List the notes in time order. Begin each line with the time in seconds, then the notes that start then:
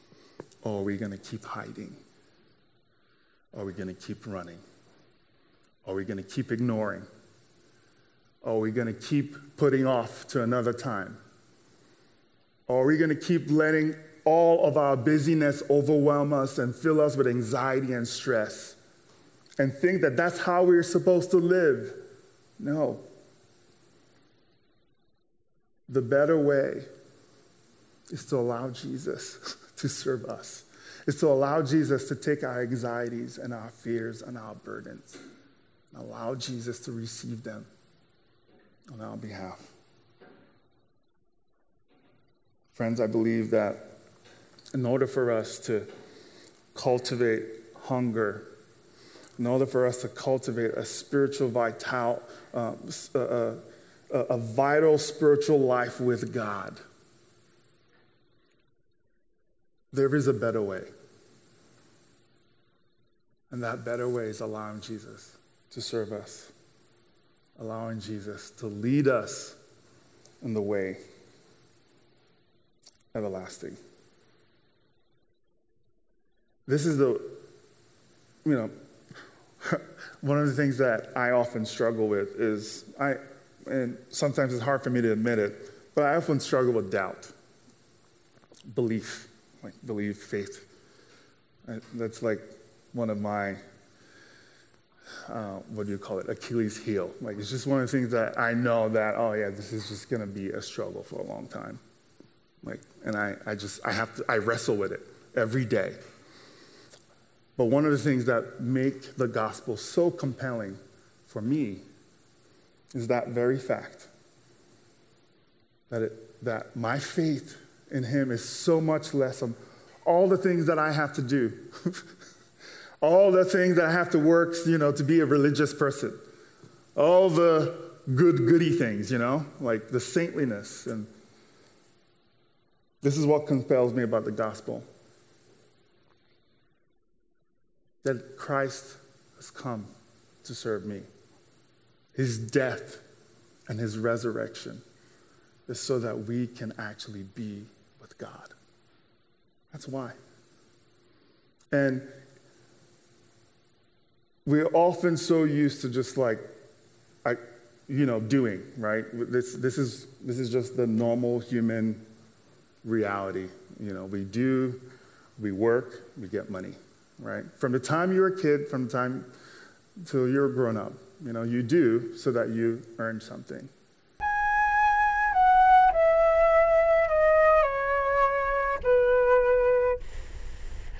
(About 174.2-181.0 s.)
174.20 G#5
175.33 F#5
175.92 E5
177.08 D#5
177.62 C#5
178.83 B4